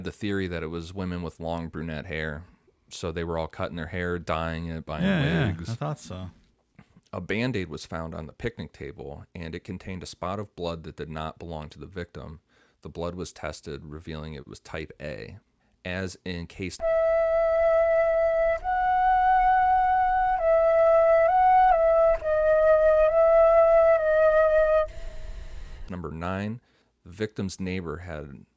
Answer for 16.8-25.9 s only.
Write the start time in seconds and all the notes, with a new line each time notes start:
16.80 E5
18.61 F#5
20.38 E5
21.28 F#5
21.71 E5
22.21 D#5
23.08 E5
23.98 D#5